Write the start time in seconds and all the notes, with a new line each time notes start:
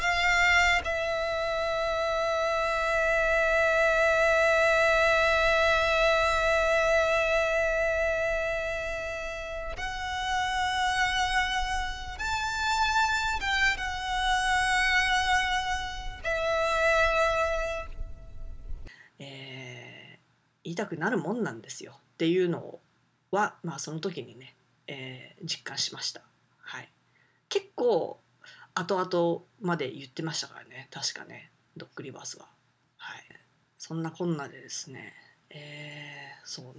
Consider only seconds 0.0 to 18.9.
0.00 F5
0.84 E5
9.76 F#5
12.18 A5
13.40 G5
13.77 F#5
16.23 E5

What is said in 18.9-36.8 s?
えー、言いたくなるもんなんですよっていうのはまあその時にね、えー、実感しました。はい、結構後々まで言ってましたからね。確かね。ドッグリバースは。はい、そんなこんなでですね。えー、そう。